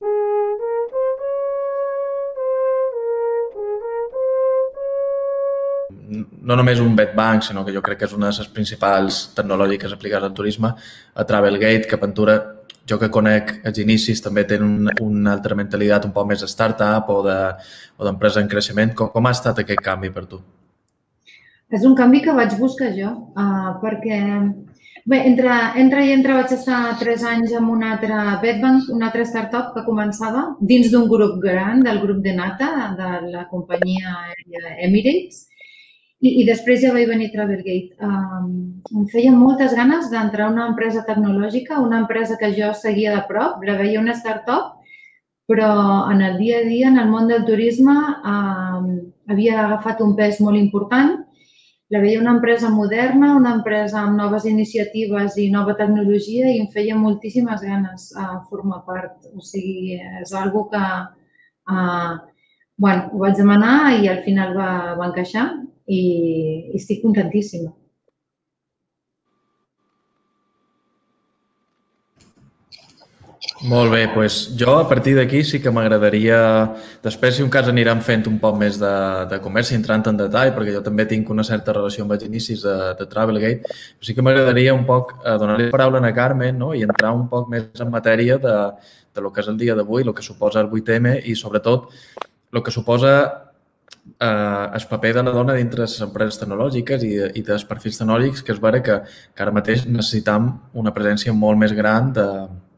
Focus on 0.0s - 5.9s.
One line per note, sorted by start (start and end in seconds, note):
0.01 0.59 G#4
0.59 0.88 A#4
0.92 1.18 C5
1.18 2.35 C#5
2.35 2.92 C5
2.92 3.51 A#4
3.55 3.80 G#4
3.80 4.10 A#4
4.12 4.71 C5
4.73 5.90 C#5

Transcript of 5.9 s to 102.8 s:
no només un Betbank, sinó que jo crec que és una de les principals tecnològiques aplicades al turisme, a Travelgate, que Pentura, jo que conec els inicis, també tenen una altra mentalitat un poc més de startup o d'empresa de, o en creixement. Com, com ha estat aquest canvi per tu? És un canvi que vaig buscar jo, uh, perquè bé, entre, entre i entre vaig estar tres anys amb un altre Betbank, un altre startup que començava dins d'un grup gran, del grup de Nata, de la companyia Emirates, i, i després ja vaig venir Travelgate. Um, em feia moltes ganes d'entrar a una empresa tecnològica, una empresa que jo seguia de prop, la veia una startup, però en el dia a dia, en el món del turisme, um, havia agafat un pes molt important la veia una empresa moderna, una empresa amb noves iniciatives i nova tecnologia i em feia moltíssimes ganes a formar part. O sigui, és algo que uh, bueno, ho vaig demanar i al final va, va encaixar i, i estic contentíssima. Molt bé, doncs jo a partir d'aquí sí que m'agradaria, després si un cas anirem fent un poc més de, de comerç, entrant en detall, perquè jo també tinc una certa relació amb els inicis de, de Travelgate, sí que m'agradaria un poc eh, donar-li paraula a Carmen no? i entrar un poc més en matèria de, de lo que és el dia d'avui, el que suposa el 8M i sobretot el que suposa eh, el paper de la dona dintre les empreses tecnològiques i, i dels perfils tecnològics, que és vera que, que ara mateix necessitam una presència molt més gran de,